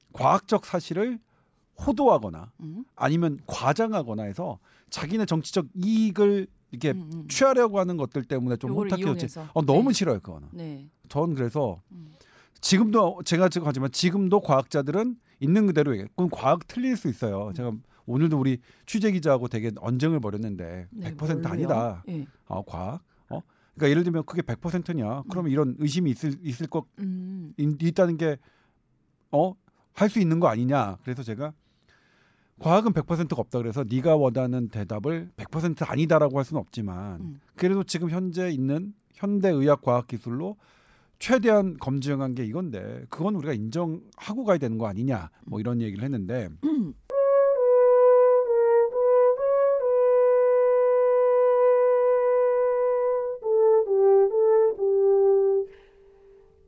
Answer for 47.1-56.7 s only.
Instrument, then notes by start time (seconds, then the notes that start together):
horn
47.10 C#5
47.55 B4
48.46 A#4
48.91 B4
49.36 C#5
49.80 B4
53.42 A4
53.86 G4
54.30 A4
54.78 G4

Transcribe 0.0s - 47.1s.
과학적 사실을 호도하거나 음. 아니면 과장하거나 해서 자기네 정치적 이익을 이렇게 음, 음. 취하려고 하는 것들 때문에 좀 혼탁해졌지. 어, 너무 네. 싫어요 그거는. 네. 전 그래서 음. 지금도 제가 지금 하지만 지금도 과학자들은 있는 그대로 얘기해. 그건 과학 틀릴 수 있어요. 제가 오늘도 우리 취재 기자하고 되게 언쟁을 벌였는데 네, 100% 뭘로요? 아니다. 예. 어, 과학. 어? 그러니까 예를 들면 그게 100%냐? 그러면 이런 의심이 있을 있을 것 음. 있- 있다는 게 어? 할 수 있는 거 아니냐. 그래서 제가 과학은 100%가 없다 그래서 네가 원하는 대답을 100% 아니다라고 할 수는 없지만 음. 그래도 지금 현재 있는 현대 의학 과학 기술로 최대한 검증한 게 이건데 그건 우리가 인정하고 가야 되는 거 아니냐 뭐 이런 얘기를 했는데